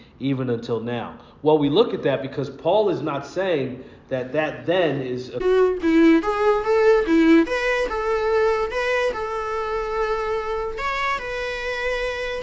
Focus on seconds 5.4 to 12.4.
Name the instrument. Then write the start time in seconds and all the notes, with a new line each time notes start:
viola
5.40 F#4
5.82 E4
6.22 G#4
6.63 A4
7.06 E4
7.46 B4
7.88 A4
8.71 B4
9.13 A4
10.78 C#5
11.18 B4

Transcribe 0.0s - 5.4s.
even until now. Well, we look at that because Paul is not saying that that then is a